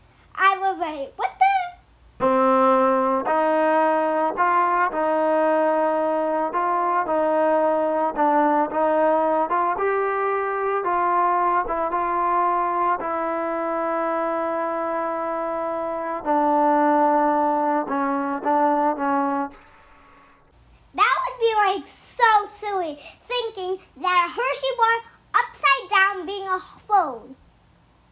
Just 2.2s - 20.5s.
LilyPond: \new Staff \with { instrumentName = "trombone" } { \time 4/4 \tempo 4 = 111 c'2 dis'2 | f'4 dis'2. | f'4 dis'2 d'4 | dis'4. f'8 g'2 |
f'4. e'8 f'2 | e'1~ | e'2 d'2~ | d'4 cis'4 d'4 cis'4 | }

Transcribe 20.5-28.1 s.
That would would be like so silly thinking that a Hershey bar upside down being a phone.